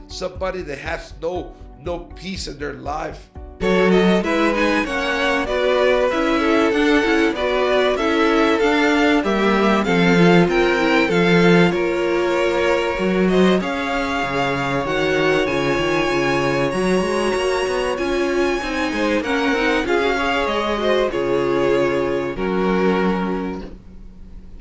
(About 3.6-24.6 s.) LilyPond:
<<
  \new Staff \with { instrumentName = "violin" } { \time 4/4 \tempo 4 = 96 cis''8 dis''8 e''8 gis''8 fis''4 d''4 | e''4 fis''4 d''4 e''4 | f''4 e''4 f''4 g''4 | f''4 cis''2~ cis''8 dis''8 |
f''2 fis''4 gis''4~ | gis''4 ais''2 gis''4~ | gis''4 fis''4 f''4 dis''4 | cis''2 ais'2 | }
  \new Staff \with { instrumentName = "violin" } { \time 4/4 a'4 b'4 cis''4 b'4~ | b'8 a'4. b'4 a'4~ | a'4 g'4 a'4 ais'4 | a'4 ais'2~ ais'8 c''8 |
cis''1~ | cis''1~ | cis''8 c''8 ais'4 gis'8 cis''4 c''8 | gis'2 fis'2 | }
  \new Staff \with { instrumentName = "viola" } { \time 4/4 fis'4 e'8 dis'8 cis'4 fis'4 | e'4 d'8 e'8 fis'4 e'4 | d'4 ais4 c'8 f'4 e'8 | f'2. fis'4 |
gis'2 fis'4 f'4~ | f'4 fis'2 f'4 | dis'4 cis'8 dis'8 f'16 fis'16 gis'4 fis'8 | f'2 cis'2 | }
  \new Staff \with { instrumentName = "cello" } { \time 4/4 fis4 gis4 ais4 b4 | cis'4 d'8 cis'8 b4 cis'4 | d'4 g4 f4 c'4 | f4 ais2 fis4 |
cis'4 cis4 dis4 cis8 dis8 | cis4 fis8 gis8 ais8 b8 cis'4 | c'8 gis8 ais8 c'8 cis'4 gis4 | cis2 fis2 | }
>>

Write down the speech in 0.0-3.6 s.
Somebody that has no, no peace in their life.